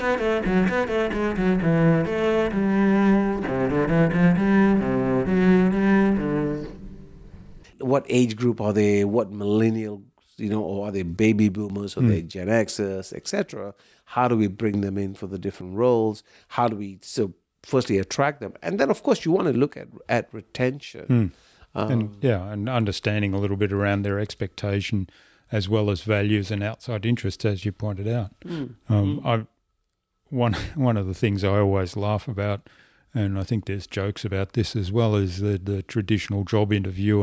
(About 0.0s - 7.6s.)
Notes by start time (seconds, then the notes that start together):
0.00 B3
0.18 A3
0.45 F#3
0.68 B3
0.87 A3
1.13 G#3
1.36 F#3
1.62 E3
2.05 A3
2.51 G3
3.47 C3
3.70 D3
3.88 E3
4.13 F3
4.36 G3
4.80 C3
5.25 F#3
5.71 G3
6.17 D3